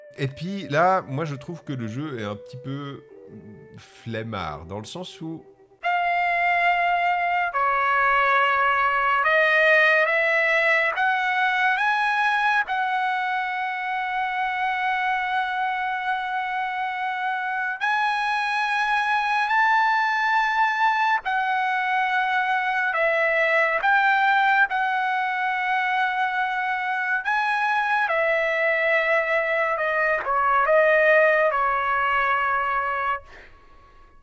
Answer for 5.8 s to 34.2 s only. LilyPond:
\new Staff \with { instrumentName = "trumpet" } { \time 4/4 \tempo 4 = 70 f''2 cis''2 | dis''4 e''4 fis''4 gis''4 | fis''1~ | fis''2 gis''2 |
a''2 fis''2 | e''4 g''4 fis''2~ | fis''4 gis''4 e''2 | dis''8 cis''8 dis''4 cis''2 | }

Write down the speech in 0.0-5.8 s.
Et puis là, moi je trouve que le jeu est un petit peu flemmard, dans le sens où